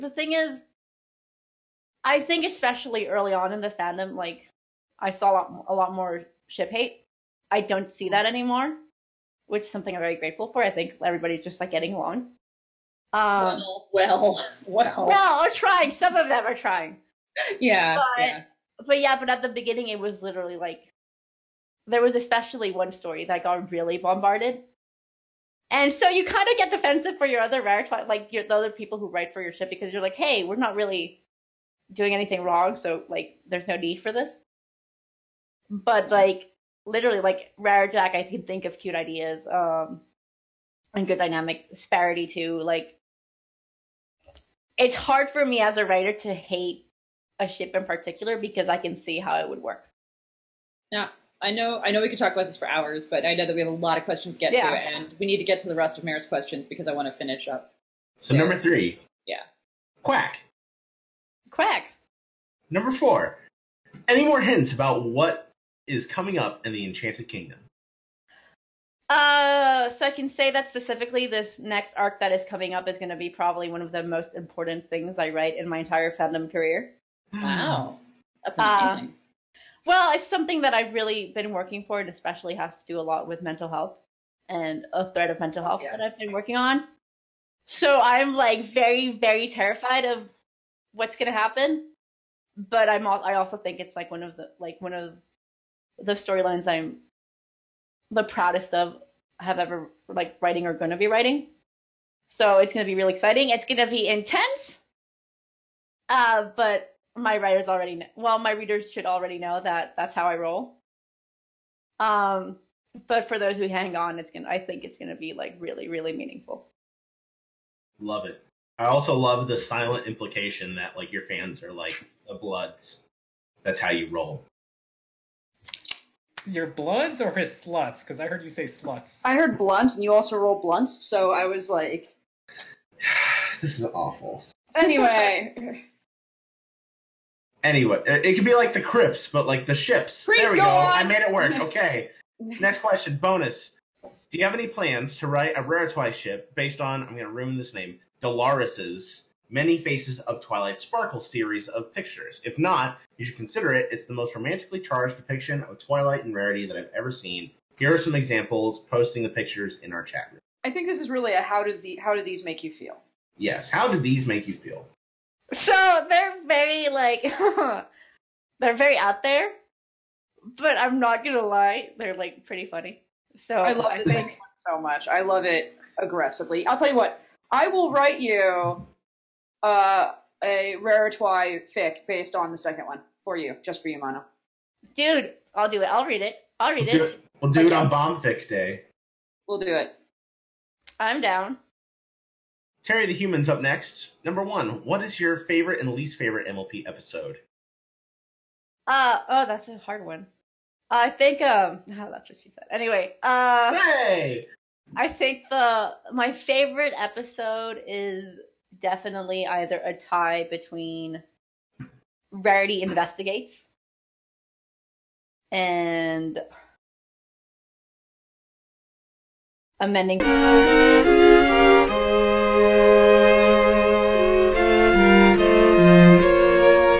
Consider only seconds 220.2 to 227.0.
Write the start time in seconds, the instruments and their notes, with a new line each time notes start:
220.20 cello A#3, viola C#4, violin A#4 F#5
220.65 cello C4, viola D#4
221.03 cello C#4, viola F4, violin G#4 F5
221.47 viola G4, violin A#4
221.88 cello G#3, viola G#4, violin C5 D#5
224.13 viola F#4
224.52 cello A3, viola F4, violin F5
224.94 cello G3, violin A#4
225.36 cello A3, violin C5 D#5
225.77 cello F3
226.20 cello A#3, violin C#5
226.59 violin A#4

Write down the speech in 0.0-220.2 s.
the thing is, I think especially early on in the fandom, like I saw a lot, a lot more ship hate. I don't see that anymore, which is something I'm very grateful for. I think everybody's just like getting along. Um, well, well, well. no, we're trying. Some of them are trying. yeah, but- yeah. But yeah, but at the beginning it was literally like there was especially one story that got really bombarded. And so you kind of get defensive for your other rare like your the other people who write for your ship because you're like, hey, we're not really doing anything wrong, so like there's no need for this. But like literally like Rare Jack I can think of cute ideas, um and good dynamics, Sparity too, like it's hard for me as a writer to hate a ship in particular because I can see how it would work. Now, I know, I know we could talk about this for hours, but I know that we have a lot of questions to get Yeah. to, and we need to get to the rest of Mare's questions because I want to finish up. So number three. Yeah. Quack. Quack. Number four. Any more hints about what is coming up in the Enchanted Kingdom? Uh, so I can say that specifically, this next arc that is coming up is going to be probably one of the most important things I write in my entire fandom career. Wow, that's Uh, amazing. Well, it's something that I've really been working for, and especially has to do a lot with mental health and a thread of mental health Yeah. that I've been working on. So I'm like very, very terrified of what's gonna happen. But I'm al- I also think it's like one of the like one of the storylines I'm the proudest of have ever like writing or gonna be writing. So it's gonna be really exciting. It's gonna be intense. Uh, but my writers already know, well, my readers should already know that that's how I roll. Um, but for those who hang on, it's gonna, I think it's gonna be like really, really meaningful. Love it. I also love the silent implication that like your fans are like the Bloods. That's how you roll. Your Bloods or his sluts? Because I heard you say sluts. I heard blunt, and you also roll blunts, so I was like, This is awful. anyway. Anyway, it it could be like the Crips, but like the ships. Please there we go go. on. I made it work. Okay. Next question, bonus. Do you have any plans to write a Raritwi ship based on, I'm going to ruin this name, Dolaris's Many Faces of Twilight Sparkle series of pictures? If not, you should consider it. It's the most romantically charged depiction of Twilight and Rarity that I've ever seen. Here are some examples, posting the pictures in our chat room. I think this is really a how does the how do these make you feel? Yes, how do these make you feel? So they're very like, they're very out there, but I'm not gonna lie, they're like pretty funny. So I love this think one so much. I love it aggressively. I'll tell you what. I will write you uh, a Raritwi fic based on the second one for you, just for you, Mono. dude, I'll do it. I'll read it. I'll read We'll it. it, we'll do it Okay. on Bombfic Day. We'll do it. I'm down. Terry the Human's up next. Number one, what is your favorite and least favorite MLP episode? Uh oh, that's a hard one. I think um, oh, that's what she said. Anyway, uh. Hey! I think the my favorite episode is definitely either a tie between Rarity Investigates and Amending